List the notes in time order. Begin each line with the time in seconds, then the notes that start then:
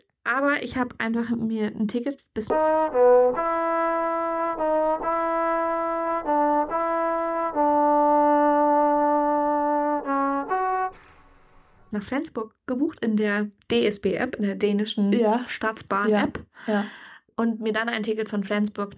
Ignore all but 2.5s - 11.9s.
2.50 D#4
2.91 B3
3.35 E4
4.58 D#4
5.02 E4
6.25 D4
6.70 E4
7.53 D4
10.04 C#4
10.49 F#4